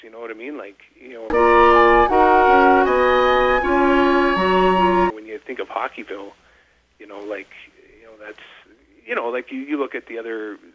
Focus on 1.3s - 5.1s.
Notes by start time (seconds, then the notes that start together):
1.30 A#3 F4 D5 A#5
1.73 G#5
2.07 D#4 F#4 A#4 F#5
2.47 C#4
2.84 B3 D#5 G#5
3.61 C#4 F4 C#5
4.35 F#3 F#4 A#5
4.77 F4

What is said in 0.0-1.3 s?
You know what I mean? Like you know,